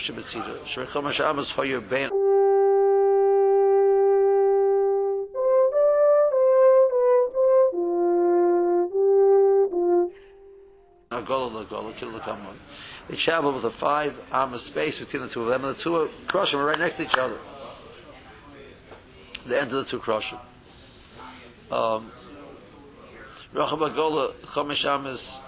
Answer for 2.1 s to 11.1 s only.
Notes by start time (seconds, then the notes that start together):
2.10 G4
5.34 C5
5.72 D5
6.31 C5
6.90 B4
7.33 C5
7.72 F4
8.90 G4
9.71 F4